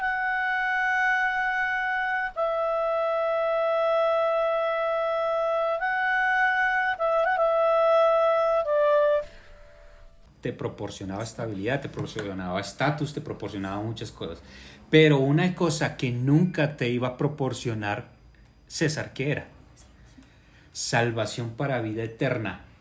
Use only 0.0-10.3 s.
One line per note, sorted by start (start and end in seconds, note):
0.00 2.31 F#5
2.35 5.79 E5
5.79 6.95 F#5
6.98 7.24 E5
7.24 7.37 F#5
7.37 8.64 E5
8.64 9.22 D5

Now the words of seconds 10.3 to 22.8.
te proporcionaba estabilidad, te proporcionaba estatus, te proporcionaba muchas cosas. Pero una cosa que nunca te iba a proporcionar César, ¿qué era? Salvación para vida eterna.